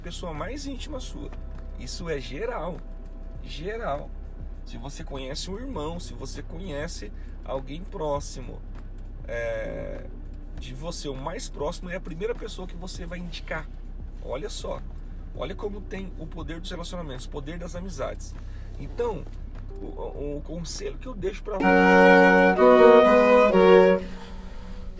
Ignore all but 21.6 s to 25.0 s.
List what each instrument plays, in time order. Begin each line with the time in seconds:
21.60 bassoon F#3, horn C#4, violin A#4, clarinet F#5
22.55 bassoon B3, horn B3, violin F#4, clarinet D#5
22.77 bassoon A#3
23.04 bassoon G#3, violin B4
23.49 bassoon F#3, horn F#4, violin A#4, clarinet C#5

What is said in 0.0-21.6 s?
pessoa mais íntima sua. Isso é geral geral. Se você conhece um irmão, se você conhece alguém próximo é, de você, o mais próximo é a primeira pessoa que você vai indicar. Olha só, olha como tem o poder dos relacionamentos, o poder das amizades. Então, o, o conselho que eu deixo para